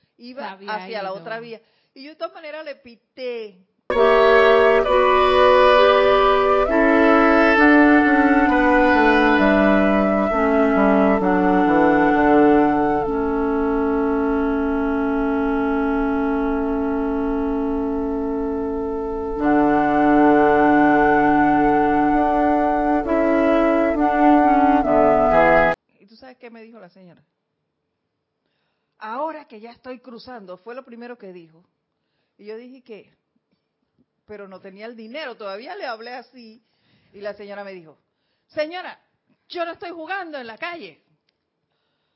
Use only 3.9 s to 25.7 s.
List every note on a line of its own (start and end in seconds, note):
3.90 4.84 A#3
3.90 4.86 G4
3.90 4.81 C#5
3.90 4.84 E5
4.84 6.67 B3
4.84 5.76 F#4
4.84 6.66 B4
4.84 6.65 D5
5.76 6.67 G4
6.65 7.56 C#4
6.65 7.57 E4
6.65 8.49 A4
6.65 7.56 E5
7.56 8.02 D4
7.56 10.29 D4
7.56 9.38 F#5
8.05 8.46 C#4
8.46 8.92 B3
8.46 10.29 B4
8.93 9.38 A3
9.38 10.29 G3
9.38 11.19 E5
10.29 10.74 A3
10.29 11.19 C#4
10.29 25.29 A4
10.74 11.20 G3
11.19 11.65 F#3
11.19 13.01 D4
11.19 13.03 F#5
11.65 12.11 E3
12.13 13.04 D3
13.03 19.38 A3
13.03 19.36 C#4
13.03 19.39 E5
19.36 22.11 D3
19.36 23.00 D4
19.36 23.05 F#5
22.13 23.03 D4
23.03 23.94 C#4
23.03 23.95 E4
23.03 23.96 E5
23.94 24.83 D4
23.94 24.41 D4
23.94 24.82 F#5
24.41 24.82 C#4
24.82 25.29 D3
24.82 25.73 B3
24.82 25.73 E5
25.29 25.74 E3
25.29 25.74 G#4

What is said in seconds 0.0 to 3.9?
iba hacia la otra vía. Y yo de todas maneras le pité.